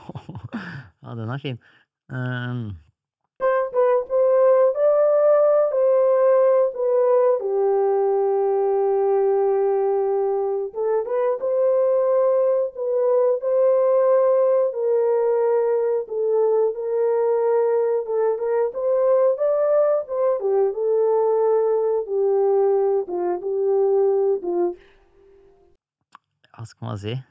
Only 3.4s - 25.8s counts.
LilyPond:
\new Staff \with { instrumentName = "horn" } { \time 4/4 \tempo 4 = 90 c''8 b'8 c''4 d''4. c''8~ | c''4 b'4 g'2~ | g'2. a'8 b'8 | c''2 b'4 c''4~ |
c''4 ais'2 a'4 | ais'2 a'8 ais'8 c''4 | d''4 c''8 g'8 a'2 | g'4. f'8 g'4. f'8 | }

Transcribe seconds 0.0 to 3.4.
ja, den er fin. Ehm,